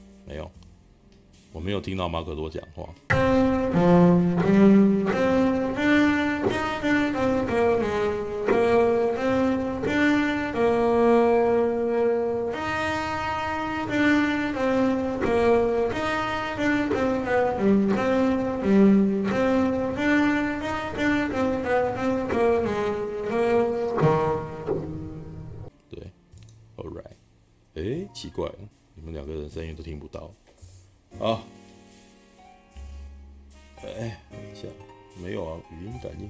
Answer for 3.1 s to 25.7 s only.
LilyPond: \new Staff \with { instrumentName = "double bass" } { \time 4/4 \tempo 4 = 89 c'4 f4 g4 c'4 | d'4 dis'8 d'8 c'8 ais8 gis4 | ais4 c'4 d'4 ais4~ | ais2 dis'2 |
d'4 c'4 ais4 dis'4 | d'8 c'8 b8 g8 c'4 g4 | c'4 d'4 dis'8 d'8 c'8 b8 | c'8 ais8 gis4 ais4 dis4 | }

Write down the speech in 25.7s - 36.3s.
对，All right，哎，奇怪，你们两个人声音都听不到。啊，哎，等一下，没有啊，语音感应。